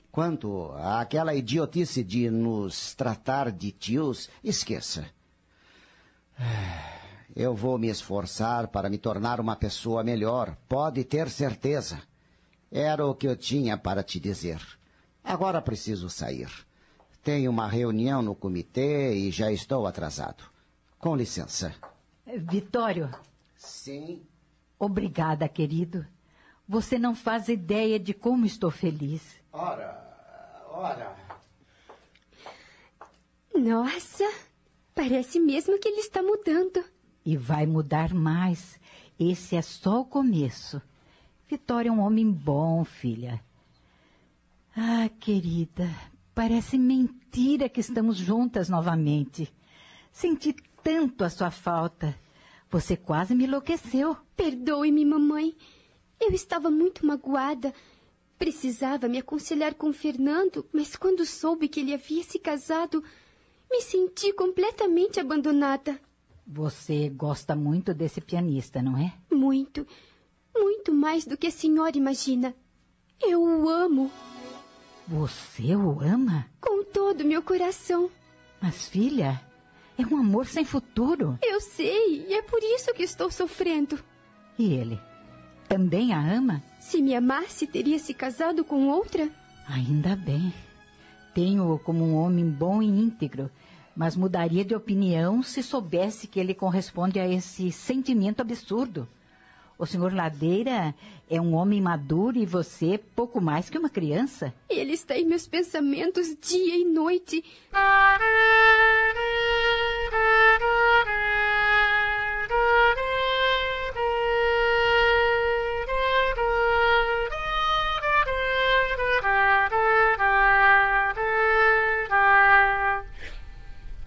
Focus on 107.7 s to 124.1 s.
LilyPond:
\new Staff \with { instrumentName = "oboe" } { \time 4/4 \tempo 4 = 125 g'4 a'2 ais'4~ | ais'4 a'4 ais'4 gis'4~ | gis'2 ais'4 c''4~ | c''4 ais'2.~ |
ais'4 c''4 ais'2 | dis''4. d''8 c''4. b'8 | g'4 a'4 g'2 | a'2 g'2 | }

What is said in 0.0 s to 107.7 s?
Quanto àquela idiotice de nos tratar de tios, esqueça. Eu vou me esforçar para me tornar uma pessoa melhor, pode ter certeza. Era o que eu tinha para te dizer. Agora preciso sair. Tenho uma reunião no comitê e já estou atrasado. Com licença. Vitório. Sim. Obrigada, querido. Você não faz ideia de como estou feliz. Ora, ora. Nossa, parece mesmo que ele está mudando. E vai mudar mais. Esse é só o começo. Vitória é um homem bom, filha. Ah, querida, parece mentira que estamos juntas novamente. Senti tanto a sua falta. Você quase me enlouqueceu. Perdoe-me, mamãe. Eu estava muito magoada. Precisava me aconselhar com Fernando, mas quando soube que ele havia se casado, me senti completamente abandonada. Você gosta muito desse pianista, não é? Muito. Muito mais do que a senhora imagina. Eu o amo. Você o ama? Com todo o meu coração. Mas, filha, é um amor sem futuro. Eu sei, e é por isso que estou sofrendo. E ele? Também a ama? Se me amasse, teria se casado com outra? Ainda bem. Tenho-o como um homem bom e íntegro, mas mudaria de opinião se soubesse que ele corresponde a esse sentimento absurdo. O senhor Ladeira é um homem maduro e você pouco mais que uma criança. Ele está em meus pensamentos dia e noite.